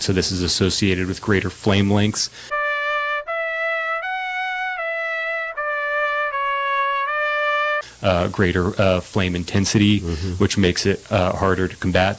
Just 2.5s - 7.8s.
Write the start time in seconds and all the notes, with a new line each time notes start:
2.50 D5
3.27 E5
4.02 F#5
4.78 E5
5.56 D5
6.31 C#5
7.06 D5